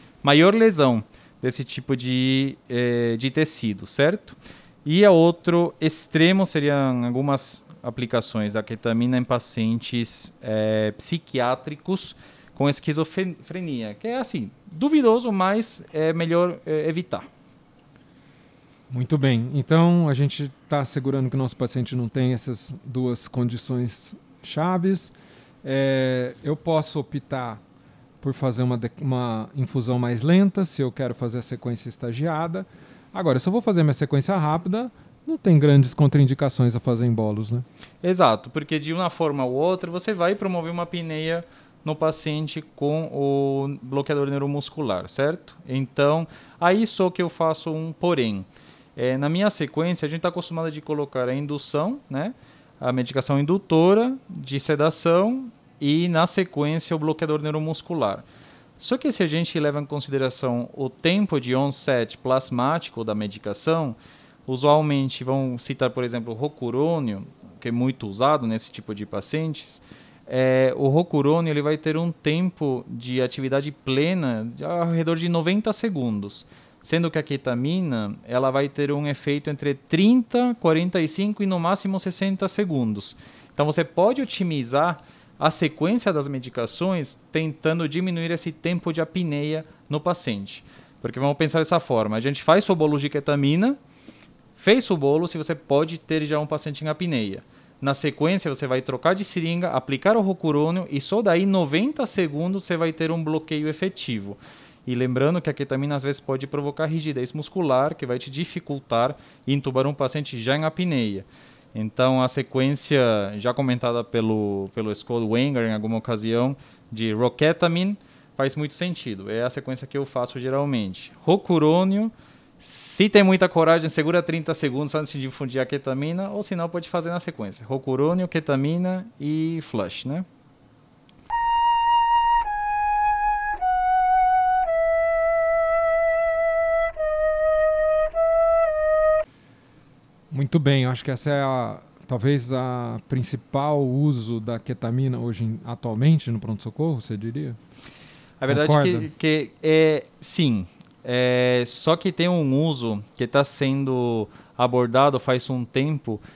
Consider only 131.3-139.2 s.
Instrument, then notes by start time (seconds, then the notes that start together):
flute
131.30 A#5
132.43 G#5
133.59 F#5
134.65 E5
136.96 D#5
138.13 E5
138.65 D#5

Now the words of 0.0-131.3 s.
maior lesão desse tipo de, eh, de tecido, certo? E a outro extremo seriam algumas aplicações da ketamina em pacientes eh, psiquiátricos com esquizofrenia, que é assim, duvidoso, mas é melhor eh, evitar. Muito bem. Então, a gente está assegurando que o nosso paciente não tem essas duas condições chaves. É, eu posso optar por fazer uma, uma infusão mais lenta, se eu quero fazer a sequência estagiada. Agora, se eu vou fazer minha sequência rápida, não tem grandes contraindicações a fazer em bolos, né? Exato, porque de uma forma ou outra você vai promover uma apneia no paciente com o bloqueador neuromuscular, certo? Então, aí só que eu faço um porém. É, na minha sequência, a gente está acostumado de colocar a indução, né? A medicação indutora de sedação e, na sequência, o bloqueador neuromuscular. Só que se a gente leva em consideração o tempo de onset plasmático da medicação, usualmente vão citar, por exemplo, o rocurônio, que é muito usado nesse tipo de pacientes. É, o rocurônio ele vai ter um tempo de atividade plena de ao redor de 90 segundos. sendo que a ketamina ela vai ter um efeito entre 30, 45 e no máximo 60 segundos. Então você pode otimizar a sequência das medicações tentando diminuir esse tempo de apneia no paciente. Porque vamos pensar dessa forma: a gente faz seu bolo de ketamina, fez o bolo, se você pode ter já um paciente em apneia. Na sequência, você vai trocar de seringa, aplicar o rocurônio e só daí 90 segundos você vai ter um bloqueio efetivo. E lembrando que a ketamina às vezes pode provocar rigidez muscular, que vai te dificultar intubar um paciente já em apneia. Então, a sequência já comentada pelo, pelo Scott Wenger em alguma ocasião de roketamine faz muito sentido. É a sequência que eu faço geralmente. Rocurônio, se tem muita coragem, segura 30 segundos antes de difundir a ketamina, ou se não, pode fazer na sequência. Rocurônio, ketamina e flush, né?